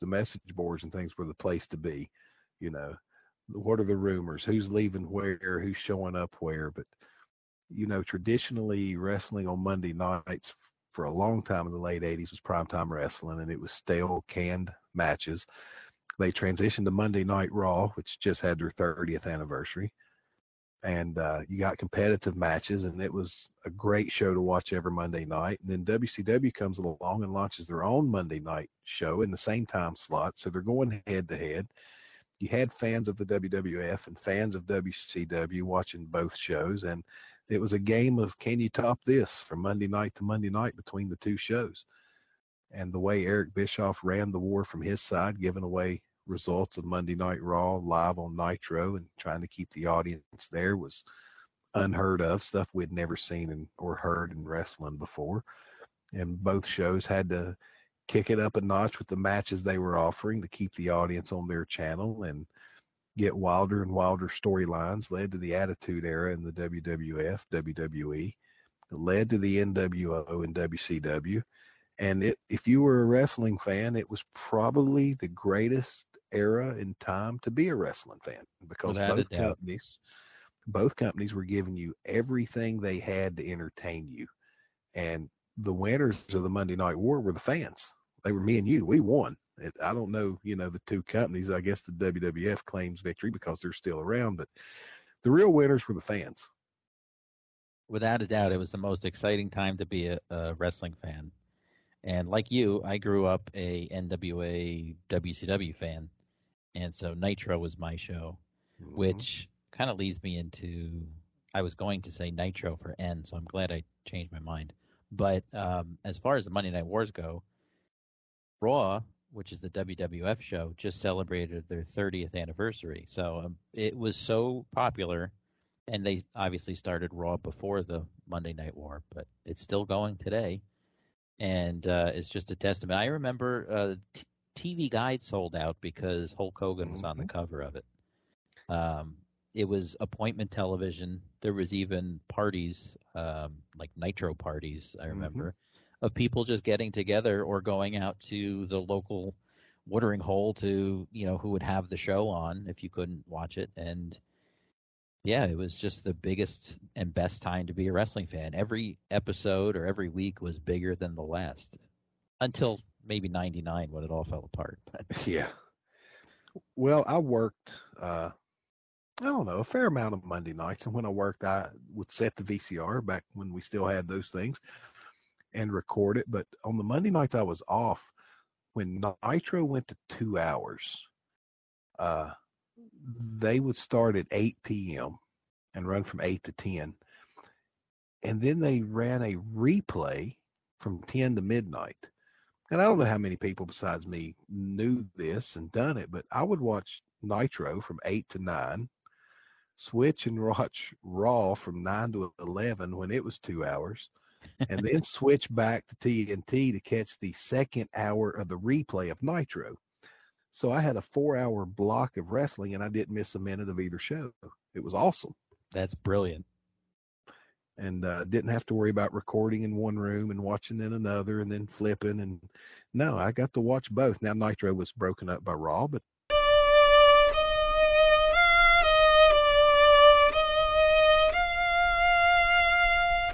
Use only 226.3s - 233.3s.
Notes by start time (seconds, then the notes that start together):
226.30 D5
227.33 D#5
228.32 F5
228.82 D#5
229.31 D5
230.32 D#5
231.32 F5